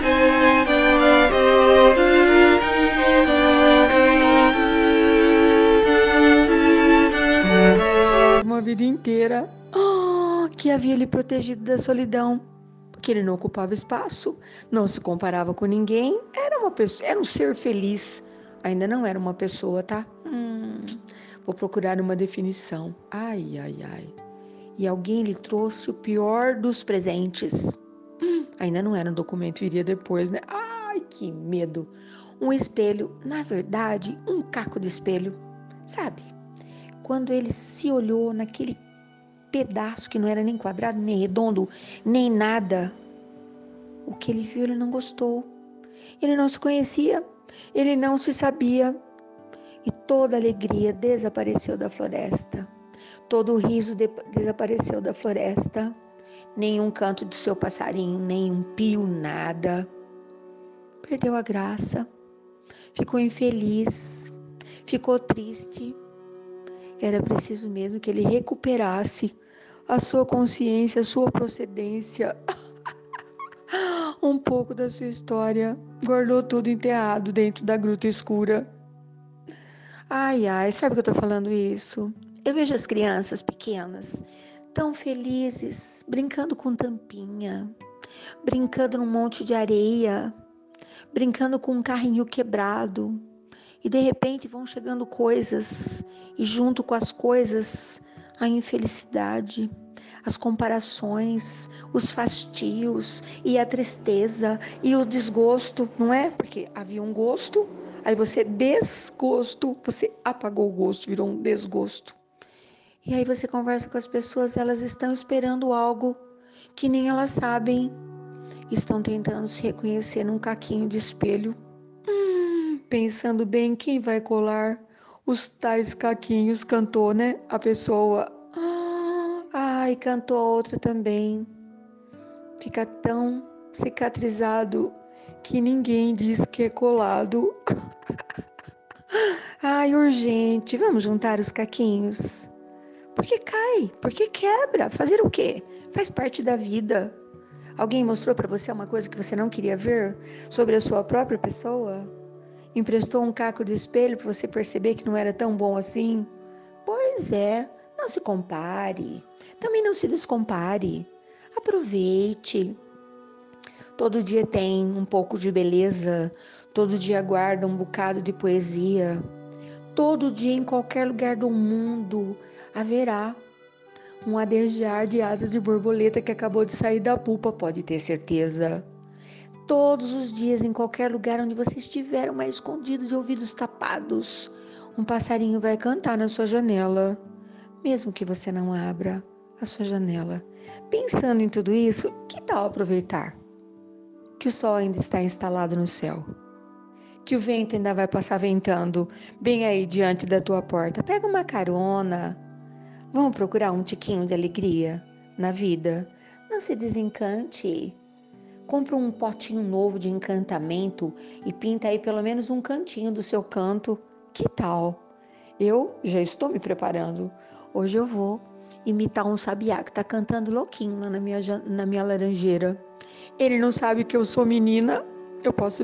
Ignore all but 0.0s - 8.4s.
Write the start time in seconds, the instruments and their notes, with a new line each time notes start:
0.00 cello C4, viola D#4, violin C5 G#5
0.65 cello B3, viola D4, violin D5 G5
0.99 violin F5
1.28 cello C4, viola G4, violin C5 D#5
1.95 cello D4, viola F4, violin F5
2.27 violin A#4
2.60 cello D#4, viola D#4, violin G5
2.96 violin C5
3.24 cello B3, viola D4, violin D5
3.87 cello C4, viola D#4, violin C5
4.22 violin A#4
4.53 cello C#4, viola E4, violin A4
5.83 cello D4, viola D4, violin F#5
6.47 cello C#4, viola E4, violin A5
7.10 viola D4, cello D4, violin F#5
7.41 cello F#3, violin D5
7.49 viola A4
7.77 cello A3, violin C#5 E5
8.10 viola G4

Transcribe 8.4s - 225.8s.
uma vida inteira, oh, que havia lhe protegido da solidão, porque ele não ocupava espaço, não se comparava com ninguém, era uma pessoa, era um ser feliz. Ainda não era uma pessoa, tá? Hum, vou procurar uma definição. Ai, ai, ai. E alguém lhe trouxe o pior dos presentes Ainda não era um documento, iria depois, né? Ai, que medo! Um espelho, na verdade, um caco de espelho, sabe? Quando ele se olhou naquele pedaço que não era nem quadrado, nem redondo, nem nada, o que ele viu ele não gostou. Ele não se conhecia, ele não se sabia. E toda alegria desapareceu da floresta. Todo o riso de desapareceu da floresta nenhum canto do seu passarinho, nenhum pio, nada. Perdeu a graça, ficou infeliz, ficou triste. Era preciso mesmo que ele recuperasse a sua consciência, a sua procedência, um pouco da sua história. Guardou tudo enterrado dentro da gruta escura. Ai, ai, sabe que eu tô falando isso? Eu vejo as crianças pequenas tão felizes, brincando com tampinha, brincando num monte de areia, brincando com um carrinho quebrado. E de repente vão chegando coisas, e junto com as coisas, a infelicidade, as comparações, os fastios e a tristeza e o desgosto, não é? Porque havia um gosto, aí você desgosto, você apagou o gosto, virou um desgosto. E aí você conversa com as pessoas, elas estão esperando algo que nem elas sabem, estão tentando se reconhecer num caquinho de espelho, hum, pensando bem quem vai colar os tais caquinhos, cantou, né? A pessoa Ai, cantou outra também. Fica tão cicatrizado que ninguém diz que é colado. Ai, urgente, vamos juntar os caquinhos. Porque cai, porque quebra. Fazer o quê? Faz parte da vida. Alguém mostrou para você uma coisa que você não queria ver sobre a sua própria pessoa? Emprestou um caco de espelho para você perceber que não era tão bom assim? Pois é, não se compare. Também não se descompare. Aproveite. Todo dia tem um pouco de beleza, todo dia guarda um bocado de poesia. Todo dia, em qualquer lugar do mundo, haverá um adejar de asas de borboleta que acabou de sair da pupa, pode ter certeza. Todos os dias, em qualquer lugar onde você estiver, mais escondido de ouvidos tapados, um passarinho vai cantar na sua janela, mesmo que você não abra a sua janela. Pensando em tudo isso, que tal aproveitar que o sol ainda está instalado no céu? Que o vento ainda vai passar ventando bem aí diante da tua porta. Pega uma carona. Vamos procurar um tiquinho de alegria na vida. Não se desencante. Compra um potinho novo de encantamento e pinta aí pelo menos um cantinho do seu canto. Que tal? Eu já estou me preparando. Hoje eu vou imitar um sabiá que tá cantando louquinho lá na minha, na minha laranjeira. Ele não sabe que eu sou menina, eu posso